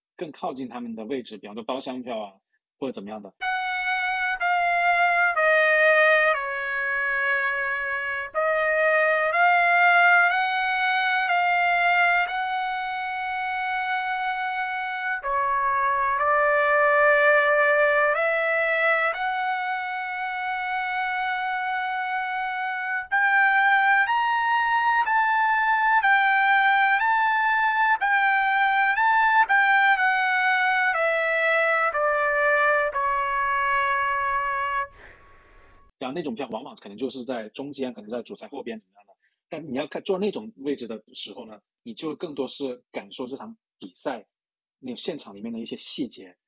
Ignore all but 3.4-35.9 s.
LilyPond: \new Staff \with { instrumentName = "trumpet" } { \time 4/4 \tempo 4 = 61 fis''4 f''4 dis''4 cis''4~ | cis''4 dis''4 f''4 fis''4 | f''4 fis''2. | cis''4 d''2 e''4 |
fis''1 | g''4 ais''4 a''4 g''4 | a''4 g''4 a''8 g''8 fis''4 | e''4 d''4 cis''2 | }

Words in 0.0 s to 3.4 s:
更靠近他们的位置，比方说包厢票啊，或者怎么样的。